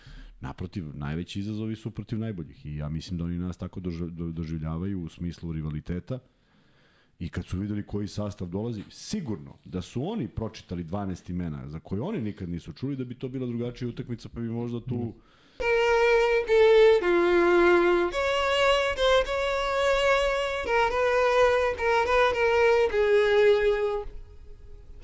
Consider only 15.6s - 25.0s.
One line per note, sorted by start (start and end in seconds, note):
15.60 16.44 A#4
16.47 17.01 A4
17.01 18.11 F4
18.11 18.95 C#5
18.96 19.24 C5
19.25 20.65 C#5
20.66 20.90 A#4
20.90 21.74 B4
21.77 22.05 A#4
22.05 22.33 B4
22.33 22.89 A#4
22.91 24.03 G#4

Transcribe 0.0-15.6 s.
Naprotiv, najveći izazovi su protiv najboljih i ja mislim da oni nas tako dož- do, doživljavaju u smislu rivaliteta i kad su videli koji sastav dolazi, sigurno da su oni pročitali 12 imena za koje oni nikad nisu čuli da bi to bila drugačija utakmica pa bi možda tu